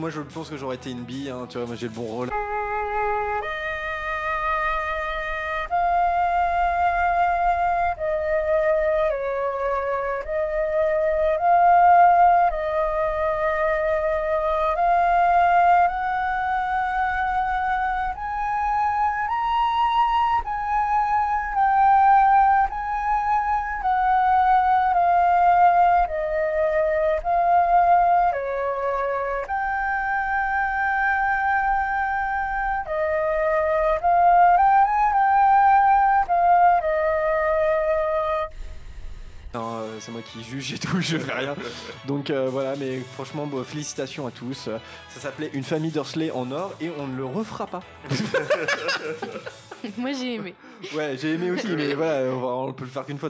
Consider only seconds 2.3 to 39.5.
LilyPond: \new Staff \with { instrumentName = "flute" } { \time 4/4 \tempo 4 = 53 gis'4 dis''2 f''4~ | f''4 dis''4 cis''4 dis''4 | f''4 dis''2 f''4 | fis''2 gis''4 ais''4 |
gis''4 g''4 gis''4 fis''4 | f''4 dis''4 f''4 cis''4 | g''2. dis''4 | f''8 g''16 gis''16 g''4 f''8 dis''4. | }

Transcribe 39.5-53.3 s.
hein, euh, c'est moi qui juge et tout. Je fais rien. Donc euh, voilà, mais franchement, bon, félicitations à tous. Ça s'appelait Une famille Dursley en or et on ne le refera pas. Moi, j'ai aimé. Ouais, j'ai aimé aussi, mais voilà, on, va- on peut le faire qu'une fois.